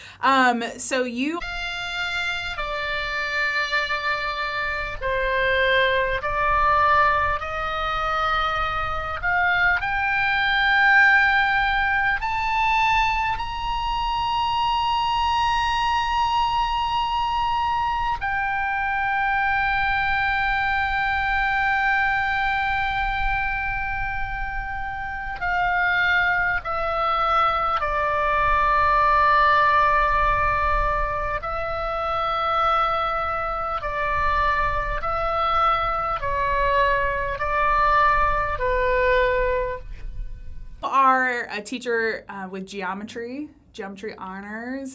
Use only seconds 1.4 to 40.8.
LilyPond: \new Staff \with { instrumentName = "oboe" } { \time 4/4 \tempo 4 = 50 f''4 d''2 c''4 | d''4 dis''4. f''8 g''4~ | g''4 a''4 ais''2~ | ais''2 g''2~ |
g''1 | f''4 e''4 d''2~ | d''4 e''2 d''4 | e''4 cis''4 d''4 b'4 | }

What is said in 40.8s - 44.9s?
are a teacher uh, with geometry, geometry honors,